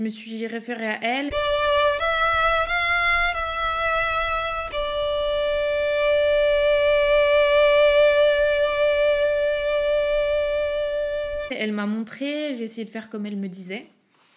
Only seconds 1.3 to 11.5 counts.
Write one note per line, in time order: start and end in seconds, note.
1.31 1.98 D5
1.98 2.66 E5
2.66 3.33 F5
3.33 4.70 E5
4.72 11.50 D5